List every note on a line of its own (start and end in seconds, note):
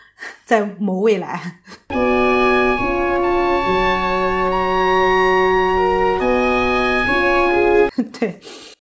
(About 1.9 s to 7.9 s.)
1.90 2.79 B3
1.90 2.78 F#4
1.90 2.77 D5
1.90 3.19 G#5
2.77 3.65 C#4
2.77 3.62 F4
2.77 5.77 C#5
3.22 4.51 A5
3.62 6.20 F#3
3.62 7.05 F#4
4.51 6.20 A#5
5.77 6.19 A#4
6.19 7.05 B3
6.19 7.05 D#5
6.19 7.89 G#5
7.07 7.89 C#4
7.07 7.89 F4
7.07 7.50 C#5
7.51 7.89 G#4